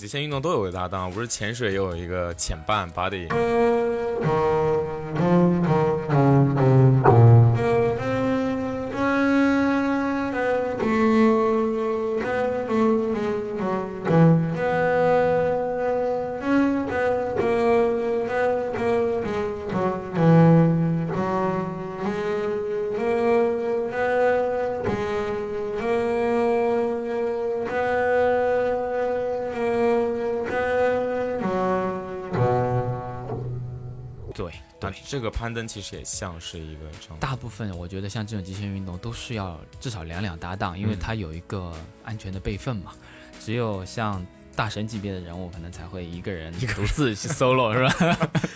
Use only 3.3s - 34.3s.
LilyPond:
\new Staff \with { instrumentName = "double bass" } { \time 4/4 \tempo 4 = 64 ais4 dis4 f8 dis8 cis8 c8 | ais,8 ais8 c'4 cis'4. b8 | a4. b8 a8 gis8 fis8 e8 | b2 cis'8 b8 ais4 |
b8 ais8 gis8 fis8 e4 fis4 | gis4 ais4 b4 gis4 | ais2 b2 | ais4 b4 fis4 b,4 | }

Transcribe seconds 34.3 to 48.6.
对那对，这个攀登其实也像是一个这样。大部分我觉得像这种极限运动都是要至少两两搭档，因为嗯它有一个安全的备份嘛。只有像 大神级别的人物，可能才会一个人独自去 solo 是吧？